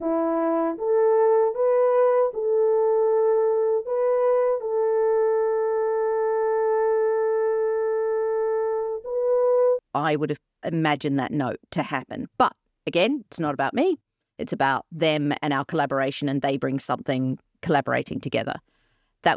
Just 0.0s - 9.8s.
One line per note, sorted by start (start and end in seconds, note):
0.00 0.77 E4
0.77 1.54 A4
1.54 2.31 B4
2.33 3.85 A4
3.85 4.60 B4
4.60 9.02 A4
9.04 9.79 B4